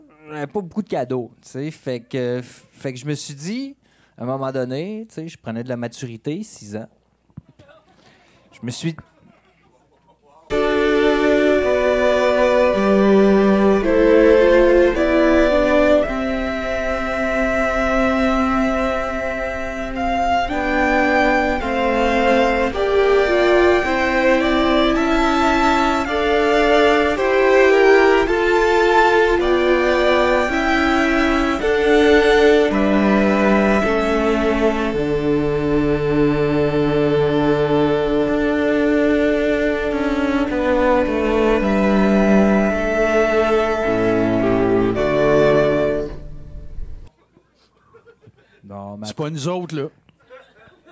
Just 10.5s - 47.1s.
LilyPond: <<
  \new Staff \with { instrumentName = "violin" } { \time 4/4 \tempo 4 = 54 d''2. c''4 | d''4 e''2.~ | e''8 f''8 g''4 f''4 g''4~ | g''4 a''4 f''4 g''4 |
a''4 g''2 fis''4 | e''2 fis''2~ | fis''1 | e''2. d''4 | }
  \new Staff \with { instrumentName = "violin" } { \time 4/4 a'4 b'2 a'4 | g'1~ | g'2 c''4 d''4 | c''8 d''8 e''4 d''4 c''8 ais'8 |
a'4 d''4 e''4 a'4 | b'4 a'2.~ | a'2. b'4~ | b'4 a'4. g'8 fis'4 | }
  \new Staff \with { instrumentName = "viola" } { \time 4/4 fis'2 g'4 e'8 f'8 | e'8 d'8 c'2.~ | c'4 d'4 c'4 g'8 f'8 | e'2 a'4 g'4 |
f'2 e'4 d'4~ | d'4 cis'4 d'2~ | d'1~ | d'2 cis'4 a4 | }
  \new Staff \with { instrumentName = "cello" } { \time 4/4 d'4 b4 g4 a4 | b4 c'2.~ | c'4 b4 a4 ais4 | c'4 cis'4 d'4 e'4 |
f'4 b4 cis'4 d'4 | g4 a4 d2~ | d4 d'4. cis'8 b8 a8 | g4 a4 a,4 d4 | }
>>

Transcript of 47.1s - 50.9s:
Non, mais C'est pas nous autres, là.